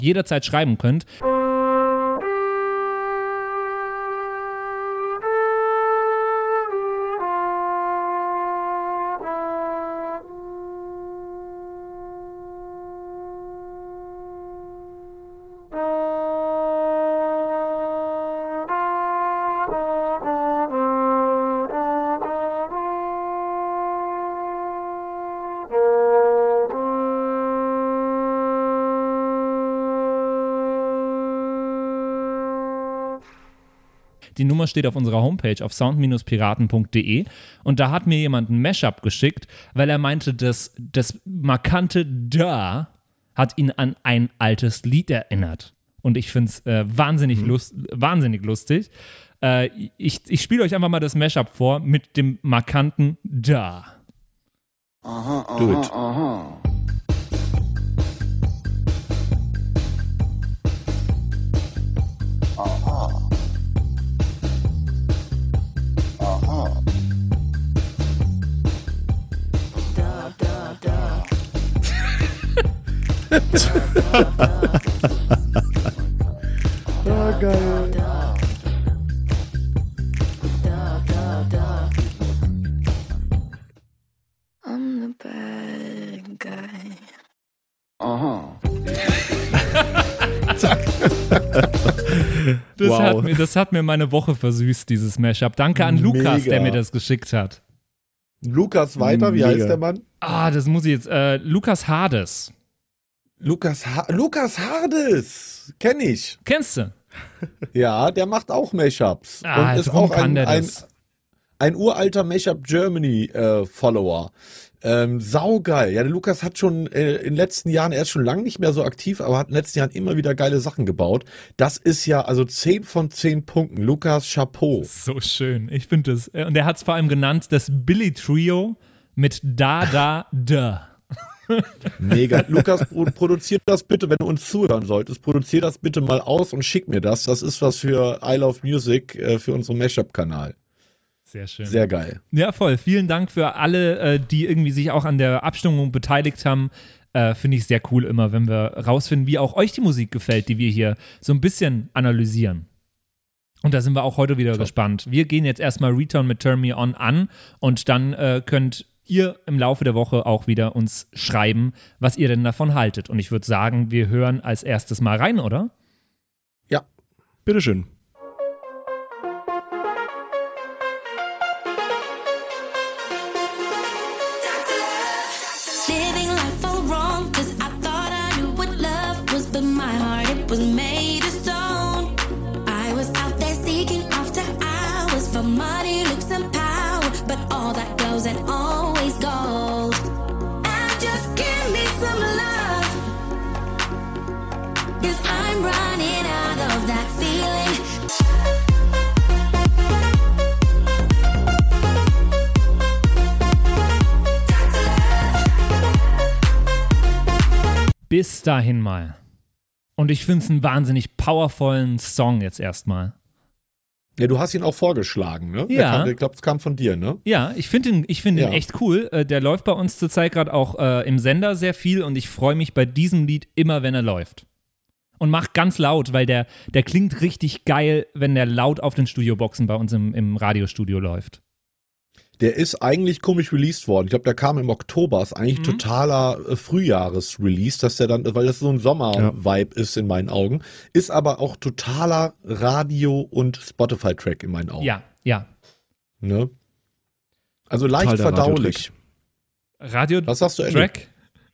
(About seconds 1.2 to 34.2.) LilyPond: \new Staff \with { instrumentName = "trombone" } { \time 4/4 \tempo 4 = 60 c'4 g'2. | a'4. g'8 f'2 | e'4 f'2.~ | f'2~ f'8 dis'4.~ |
dis'4. f'4 dis'8 d'8 c'8~ | c'8 d'8 dis'8 f'2~ f'8~ | f'8 ais4 c'2~ c'8~ | c'1 | }